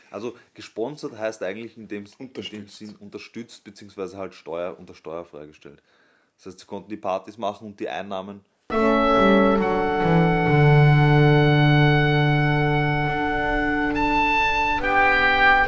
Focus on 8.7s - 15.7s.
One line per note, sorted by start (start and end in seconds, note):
8.70 9.15 A3
8.70 9.58 C#4
8.70 14.80 A4
8.70 9.57 E5
9.17 9.58 G3
9.58 10.02 F#3
9.58 15.67 D4
9.58 13.94 F#5
10.03 10.46 E3
10.47 13.07 D3
13.07 14.79 D4
13.94 14.81 A5
14.79 15.66 B3
14.79 15.67 G4
14.79 15.67 G5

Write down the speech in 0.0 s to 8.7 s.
Also gesponsert heißt eigentlich in dem, in dem Unterstützt. Sinn unterstützt, beziehungsweise halt Steuer, unter Steuer freigestellt. Das heißt, sie konnten die Partys machen und die Einnahmen